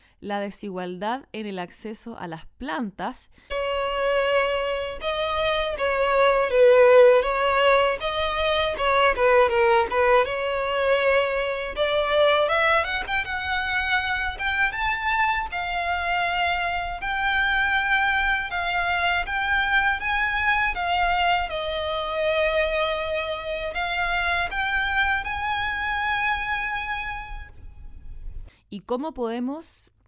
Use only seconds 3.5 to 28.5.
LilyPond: \new Staff \with { instrumentName = "violin" } { \time 4/4 \tempo 4 = 80 cis''2 dis''4 cis''4 | b'4 cis''4 dis''4 cis''8 b'8 | ais'8 b'8 cis''2 d''4 | e''8 fis''16 g''16 fis''4. g''8 a''4 |
f''2 g''2 | f''4 g''4 gis''4 f''4 | dis''2. f''4 | g''4 gis''2. | }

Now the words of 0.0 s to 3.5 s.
la desigualdad en el acceso a las plantas